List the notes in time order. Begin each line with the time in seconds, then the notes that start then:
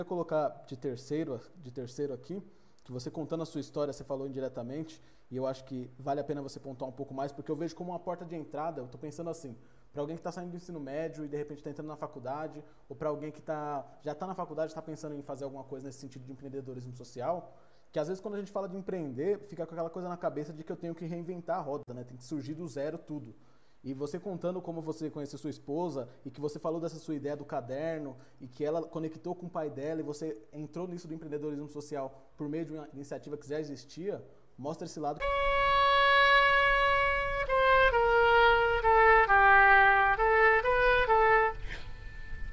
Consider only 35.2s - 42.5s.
35.20 C#5
37.48 C5
37.91 A#4
38.83 A4
39.27 G4
40.17 A4
40.63 B4
41.07 A4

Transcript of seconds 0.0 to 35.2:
colocar de terceiro, de terceiro aqui, que você contando a sua história, você falou indiretamente, e eu acho que vale a pena você pontuar um pouco mais, porque eu vejo como uma porta de entrada, eu estou pensando assim, para alguém que está saindo do ensino médio e de repente está entrando na faculdade, ou para alguém que tá, já está na faculdade e está pensando em fazer alguma coisa nesse sentido de empreendedorismo social, que às vezes quando a gente fala de empreender, fica com aquela coisa na cabeça de que eu tenho que reinventar a roda, né? tem que surgir do zero tudo. E você contando como você conheceu sua esposa e que você falou dessa sua ideia do caderno e que ela conectou com o pai dela e você entrou nisso do empreendedorismo social por meio de uma iniciativa que já existia, mostra esse lado